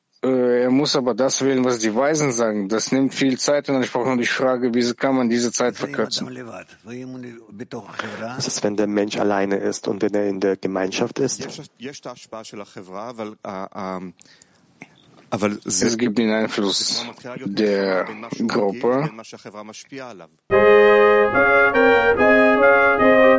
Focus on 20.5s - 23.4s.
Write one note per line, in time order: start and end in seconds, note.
20.50 21.32 G#3
20.50 21.73 G#4
20.50 21.32 C5
20.50 21.30 D#5
21.32 21.73 C#4
21.32 22.15 C#5
21.32 21.73 F5
21.73 21.93 C4
21.73 22.15 A#4
21.73 22.14 G5
21.93 22.14 A#3
22.16 22.56 C4
22.16 23.20 G#4
22.16 22.56 D#5
22.16 22.59 G#5
22.56 22.98 C#4
22.56 22.97 C#5
22.56 22.98 F5
22.98 23.38 C4
22.98 23.38 C5
22.98 23.38 D#5
23.21 23.38 G4